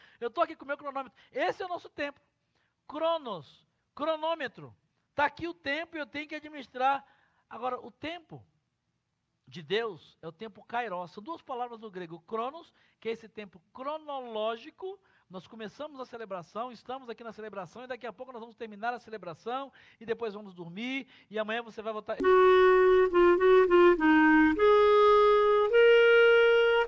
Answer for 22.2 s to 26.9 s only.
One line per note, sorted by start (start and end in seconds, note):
22.20 23.07 F#4
23.11 23.37 F4
23.37 23.66 F#4
23.67 23.96 F4
23.96 24.54 D#4
24.55 25.70 G#4
25.70 26.86 A#4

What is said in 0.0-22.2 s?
Eu estou aqui com o meu cronômetro. Esse é o nosso tempo. Cronos, cronômetro. Está aqui o tempo e eu tenho que administrar. Agora, o tempo de Deus é o tempo kairos. São duas palavras no grego. Cronos, que é esse tempo cronológico, nós começamos a celebração, estamos aqui na celebração e daqui a pouco nós vamos terminar a celebração e depois vamos dormir e amanhã você vai voltar.